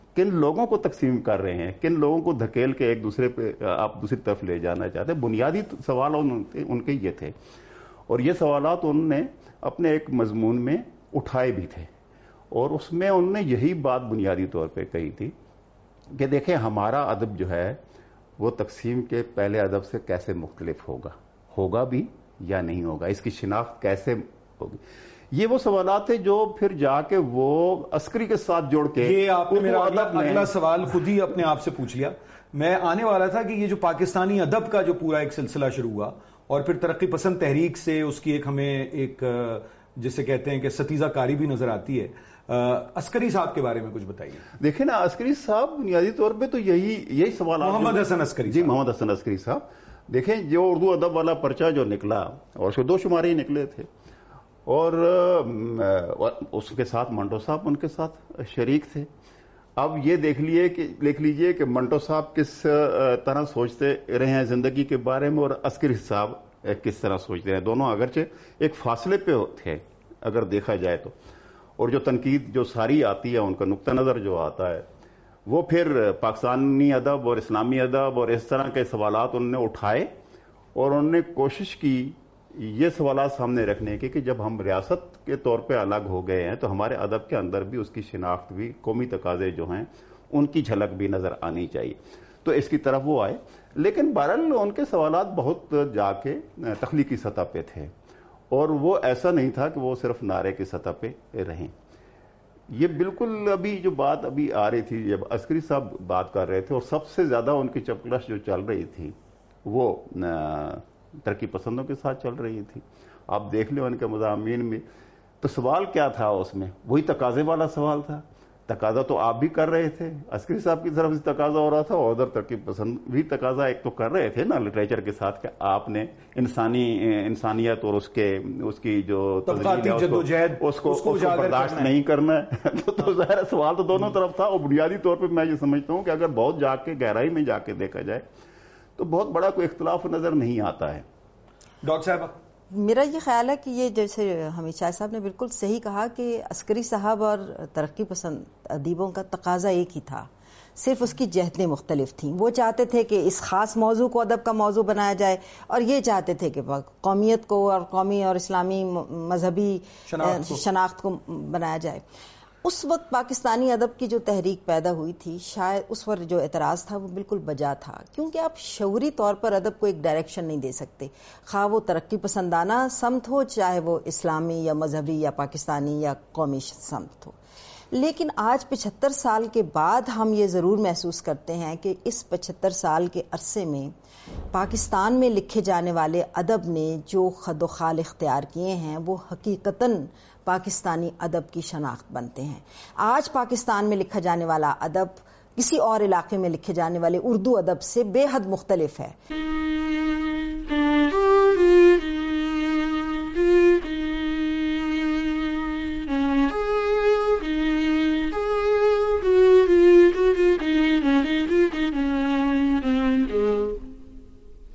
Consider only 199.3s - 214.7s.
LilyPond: \new Staff \with { instrumentName = "viola" } { \time 4/4 \tempo 4 = 133 dis'2. d'4 | g'4 f'4 dis'2~ | dis'4 f'4 dis'2~ | dis'2. cis'4 |
gis'2 dis'2 | gis'2 fis'4 f'4 | fis'8 f'8 dis'4 cis'8 dis'8 f'8 dis'8 | cis'2 c'4 gis4 | }